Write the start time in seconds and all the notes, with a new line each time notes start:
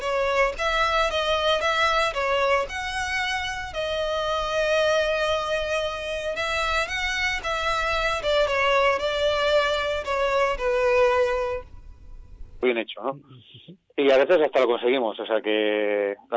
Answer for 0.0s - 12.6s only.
0.00 C#5
0.58 E5
1.10 D#5
1.61 E5
2.13 C#5
2.69 F#5
3.73 D#5
6.36 E5
6.87 F#5
7.43 E5
8.22 D5
8.47 C#5
8.98 D5
10.04 C#5
10.57 B4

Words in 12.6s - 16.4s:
bien hecho, ¿no? Y a veces hasta lo conseguimos, o sea que la